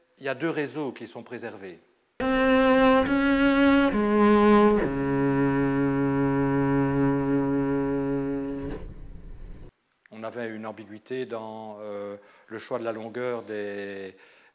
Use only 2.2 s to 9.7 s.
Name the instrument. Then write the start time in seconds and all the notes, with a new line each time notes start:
cello
2.20 C4
3.06 C#4
3.92 G#3
4.83 C#3